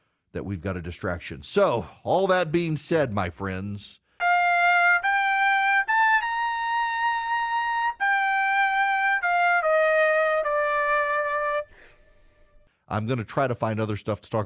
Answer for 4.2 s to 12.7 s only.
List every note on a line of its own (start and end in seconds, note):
4.20 5.02 F5
5.02 5.84 G5
5.87 6.21 A5
6.21 7.95 A#5
7.99 9.21 G5
9.21 9.62 F5
9.62 10.44 D#5
10.44 11.66 D5